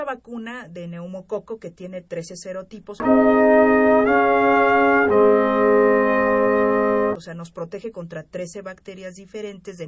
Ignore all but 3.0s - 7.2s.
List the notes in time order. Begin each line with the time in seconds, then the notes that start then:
3.00 C4 D#4 G#4 D#5
4.04 C#4 F5
5.08 G#3 C4 D#5